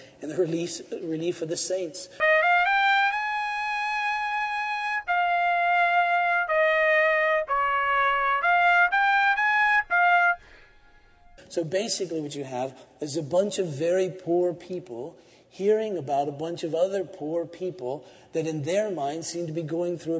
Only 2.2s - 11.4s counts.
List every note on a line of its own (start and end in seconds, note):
2.20 2.42 D#5
2.42 2.65 F5
2.65 3.11 G5
3.11 5.03 G#5
5.06 6.47 F5
6.47 7.43 D#5
7.48 8.41 C#5
8.41 8.89 F5
8.90 9.36 G5
9.36 9.84 G#5
9.90 10.38 F5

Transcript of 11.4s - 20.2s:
So basically, what you have is a bunch of very poor people hearing about a bunch of other poor people that in their minds seem to be going through a